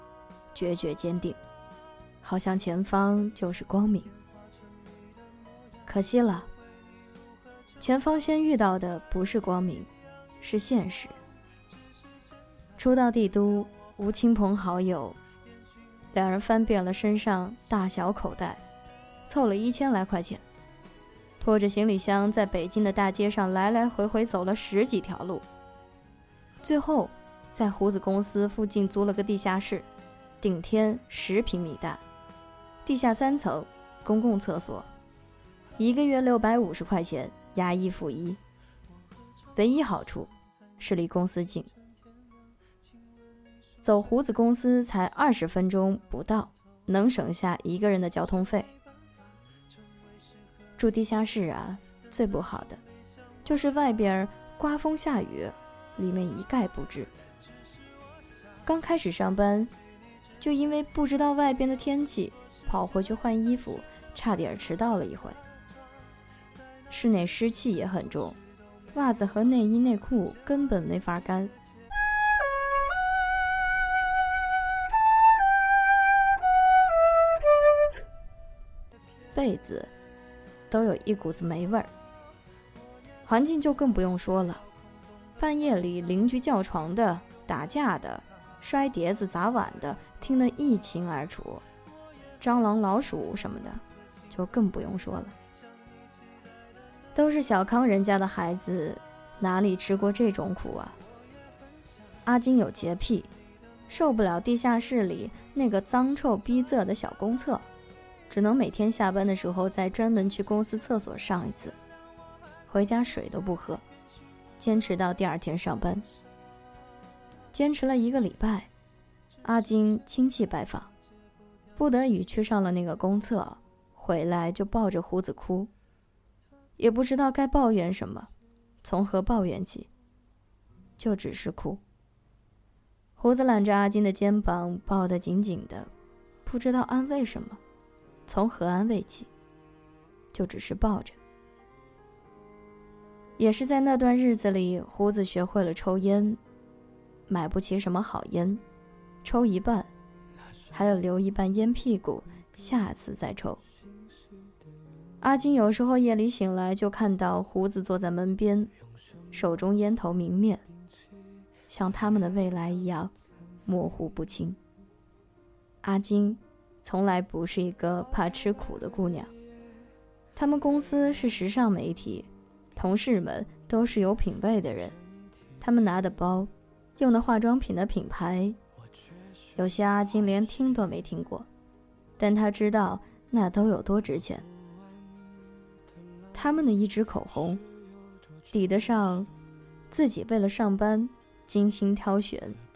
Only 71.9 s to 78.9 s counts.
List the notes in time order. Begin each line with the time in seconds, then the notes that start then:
71.90 G#5
72.40 C#5
72.89 F#5
74.91 A5
75.38 G5
76.40 F#5
76.89 E5
77.42 D5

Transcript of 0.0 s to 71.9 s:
决绝坚定，好像前方就是光明。可惜了，前方先遇到的不是光明，是现实。初到帝都，无亲朋好友，两人翻遍了身上大小口袋，凑了一千来块钱。拖着行李箱在北京的大街上来来回回走了十几条路，最后在胡子公司附近租了个地下室，顶天十平米大，地下三层，公共厕所，一个月六百五十块钱，押一付一。唯一好处是离公司近，走胡子公司才二十分钟不到，能省下一个人的交通费。住地下室啊，最不好的就是外边刮风下雨，里面一概不知。刚开始上班，就因为不知道外边的天气，跑回去换衣服，差点迟到了一回。室内湿气也很重，袜子和内衣内裤根本没法干，